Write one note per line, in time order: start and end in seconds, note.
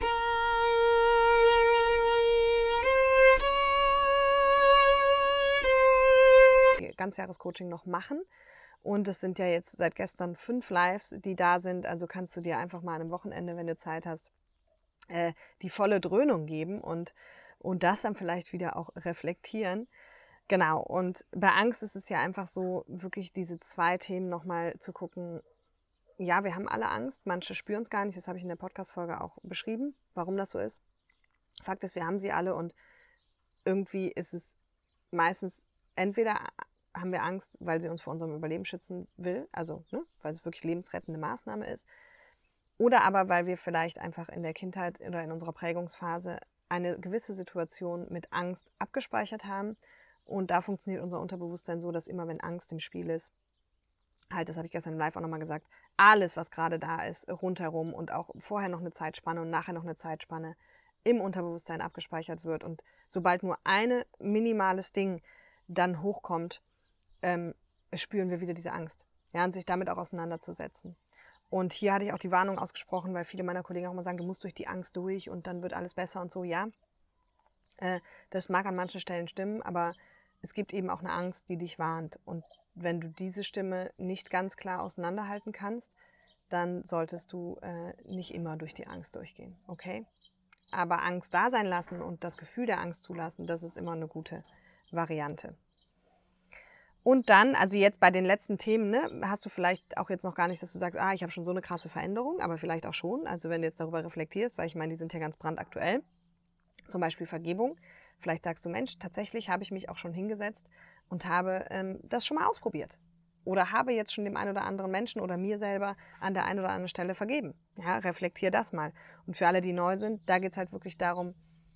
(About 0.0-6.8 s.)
0.01 2.83 A#4
2.83 3.40 C5
3.40 5.63 C#5
5.63 6.76 C5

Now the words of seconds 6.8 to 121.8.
Ganzjahrescoaching noch machen. Und es sind ja jetzt seit gestern fünf Lives, die da sind. Also kannst du dir einfach mal an einem Wochenende, wenn du Zeit hast, äh, die volle Dröhnung geben und, und das dann vielleicht wieder auch reflektieren. Genau. Und bei Angst ist es ja einfach so, wirklich diese zwei Themen nochmal zu gucken. Ja, wir haben alle Angst. Manche spüren es gar nicht. Das habe ich in der Podcast-Folge auch beschrieben, warum das so ist. Fakt ist, wir haben sie alle und irgendwie ist es meistens entweder haben wir Angst, weil sie uns vor unserem Überleben schützen will, also ne, weil es wirklich lebensrettende Maßnahme ist. Oder aber, weil wir vielleicht einfach in der Kindheit oder in unserer Prägungsphase eine gewisse Situation mit Angst abgespeichert haben. Und da funktioniert unser Unterbewusstsein so, dass immer wenn Angst im Spiel ist, halt, das habe ich gestern im Live auch nochmal gesagt, alles, was gerade da ist, rundherum und auch vorher noch eine Zeitspanne und nachher noch eine Zeitspanne im Unterbewusstsein abgespeichert wird. Und sobald nur ein minimales Ding dann hochkommt, ähm, spüren wir wieder diese Angst. Ja, und sich damit auch auseinanderzusetzen. Und hier hatte ich auch die Warnung ausgesprochen, weil viele meiner Kollegen auch immer sagen, du musst durch die Angst durch und dann wird alles besser und so. Ja, äh, das mag an manchen Stellen stimmen, aber es gibt eben auch eine Angst, die dich warnt. Und wenn du diese Stimme nicht ganz klar auseinanderhalten kannst, dann solltest du äh, nicht immer durch die Angst durchgehen. Okay? Aber Angst da sein lassen und das Gefühl der Angst zulassen, das ist immer eine gute Variante. Und dann, also jetzt bei den letzten Themen, ne, hast du vielleicht auch jetzt noch gar nicht, dass du sagst, ah, ich habe schon so eine krasse Veränderung, aber vielleicht auch schon. Also wenn du jetzt darüber reflektierst, weil ich meine, die sind ja ganz brandaktuell. Zum Beispiel Vergebung. Vielleicht sagst du, Mensch, tatsächlich habe ich mich auch schon hingesetzt und habe ähm, das schon mal ausprobiert. Oder habe jetzt schon dem einen oder anderen Menschen oder mir selber an der einen oder anderen Stelle vergeben. Ja, reflektier das mal. Und für alle, die neu sind, da geht es halt wirklich darum,